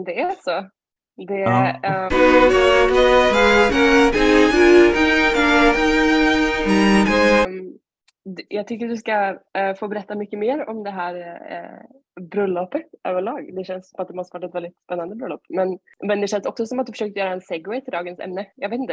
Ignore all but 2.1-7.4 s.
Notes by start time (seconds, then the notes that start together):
2.10 B3 D#4 F#4 B4
2.49 A#3 F#4 C#5
2.88 B3 B4 D#5
3.29 G#3 G#4 F5
3.69 A#3 C#4 A#4 F#5
4.12 C4 D#4 G#4 G#5
4.50 D4 F4 A#4
4.92 D#4 G5
5.34 A#3 D4 F5
5.73 D#4 G5
6.65 G3 A#5
7.05 G#3 C5 G#5